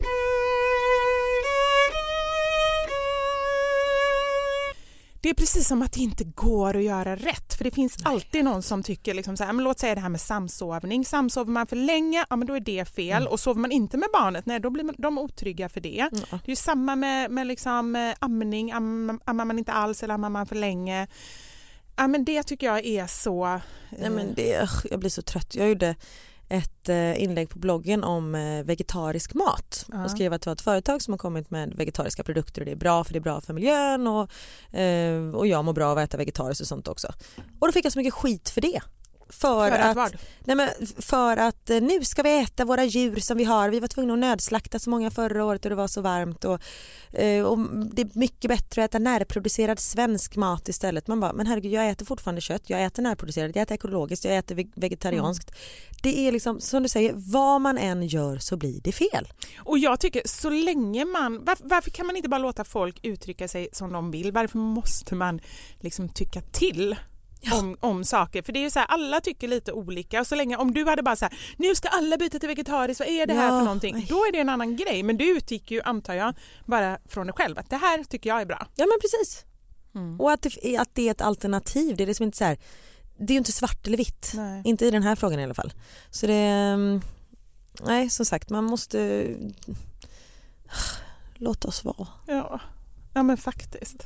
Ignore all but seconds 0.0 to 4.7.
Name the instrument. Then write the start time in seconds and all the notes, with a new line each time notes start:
violin
0.03 B4
1.42 C#5
1.91 D#5
2.88 C#5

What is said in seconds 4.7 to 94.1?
det är precis som att det inte går att göra rätt för det finns alltid någon som tycker liksom så här, men låt säga det här med samsovning, samsover man för länge, ja men då är det fel och sover man inte med barnet, nej då blir de otrygga för det. Det är samma med, med liksom, eh, amning, Am, ammar man inte alls eller ammar man för länge. Ja men det tycker jag är så... Nej, men det, ugh, jag blir så trött. Jag gjorde ett eh, inlägg på bloggen om eh, vegetarisk mat och skrev att det var ett företag som har kommit med vegetariska produkter och det är bra för det är bra för miljön och, eh, och jag mår bra av att äta vegetariskt och sånt också. Och då fick jag så mycket skit för det. För, För att vad? Nej men för att eh, nu ska vi äta våra djur som vi har. Vi var tvungna att nödslakta så många förra året och det var så varmt. Och, eh, och det är mycket bättre att äta närproducerad svensk mat istället. Man bara, men herregud jag äter fortfarande kött, jag äter närproducerat, jag äter ekologiskt, jag äter ve- vegetarianskt. Det är liksom som du säger, vad man än gör så blir det fel. Och jag tycker så länge man, varför, varför kan man inte bara låta folk uttrycka sig som de vill? Varför måste man liksom tycka till? Om, om saker, för det är ju så här, alla tycker lite olika och så länge, om du hade bara så här, nu ska alla byta till vegetariskt, vad är det här Ja, för någonting? Då är det en annan grej, men du utgick ju antar jag bara från dig själv att det här tycker jag är bra. Ja men precis. Mm. Och att det, att det är ett alternativ, det är liksom inte så här, det är ju inte svart eller vitt. Nej. Inte i den här frågan i alla fall. Så det, mm, nej som sagt man måste låta oss vara. Ja, ja men faktiskt.